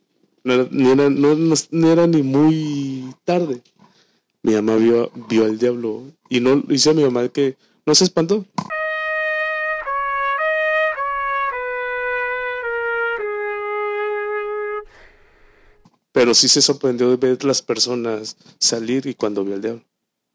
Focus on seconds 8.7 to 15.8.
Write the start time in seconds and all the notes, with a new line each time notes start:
8.70 D#5
9.85 C#5
10.38 D#5
10.95 C#5
11.51 B4
12.62 A#4
13.18 G#4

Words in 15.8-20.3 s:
pero sí se sorprendió de ver las personas salir y cuando vio al diablo.